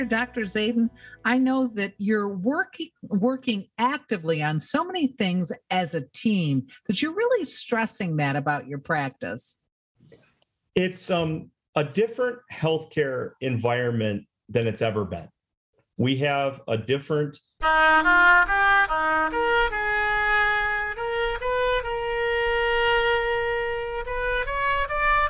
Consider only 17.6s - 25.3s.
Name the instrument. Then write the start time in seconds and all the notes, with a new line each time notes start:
oboe
17.62 D#4
18.03 F4
18.47 G4
18.88 D#4
19.32 A#4
19.70 G#4
20.96 A#4
21.40 B4
21.83 A#4
24.06 B4
24.45 C#5
24.88 D5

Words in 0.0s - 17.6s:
Dr. Zaidan, I know that you're working working actively on so many things as a team, but you're really stressing that about your practice. It's um a different healthcare environment than it's ever been. We have a different